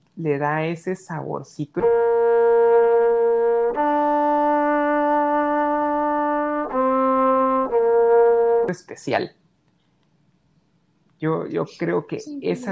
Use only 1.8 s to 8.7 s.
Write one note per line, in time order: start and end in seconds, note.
1.80 3.74 A#3
3.74 6.69 D4
6.71 7.69 C4
7.69 8.68 A#3